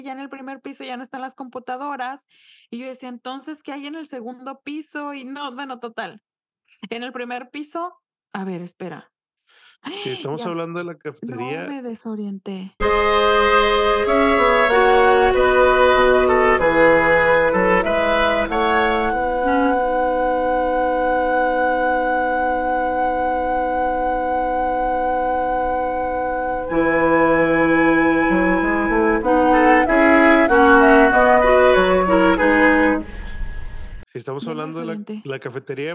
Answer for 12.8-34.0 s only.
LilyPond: <<
  \new Staff \with { instrumentName = "flute" } { \time 4/4 \tempo 4 = 95 dis''2 e''4 fis''4 | dis''2 b'2 | e''4 fis''2.~ | fis''1~ |
fis''1~ | fis''2 gis''2~ | gis''2 fis''4 e''4 | fis''8 e''8 dis''4 cis''4 b'4 | }
  \new Staff \with { instrumentName = "oboe" } { \time 4/4 c''2 cis''2 | b'4. a'8 gis'4. a'8 | b'4 cis''4 b'2~ | b'1~ |
b'1~ | b'1~ | b'2~ b'8 a'8 gis'4 | fis'4. b'4 ais'8 gis'4 | }
  \new Staff \with { instrumentName = "clarinet" } { \time 4/4 gis'2. fis'4~ | fis'2 e'2~ | e'2~ e'8 cis'8 dis'4~ | dis'1~ |
dis'1~ | dis'2 e'2~ | e'2 dis'4 e'4 | cis'4 b8 fis'4 e'8 dis'4 | }
  \new Staff \with { instrumentName = "bassoon" } { \time 4/4 gis2 cis'8 b8 ais4 | b4 b,4 e4. fis8 | gis4 a4 b2~ | b1~ |
b1~ | b2 e2~ | e8 fis8 gis8 a8 b4 cis'4 | ais4 b4 fis4 gis4 | }
>>